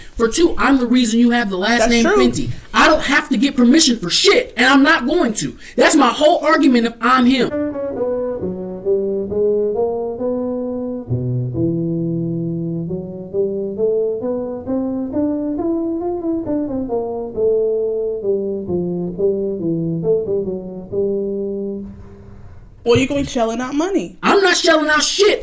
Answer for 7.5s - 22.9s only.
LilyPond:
\new Staff \with { instrumentName = "tuba" } { \time 4/4 \tempo 4 = 134 d'8 cis'8 b4 fis4 g4 | gis4 ais4 b2 | b,4 e2. | fis4 g4 a4 b4 |
c'4 d'4 e'4 f'8 e'8 | d'8 c'8 ais4 a2 | g4 f4 g4 e4 | a8 g8 fis4 g2 | }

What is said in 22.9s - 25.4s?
Well, you're gonna be shelling out money. I'm not shelling out shit.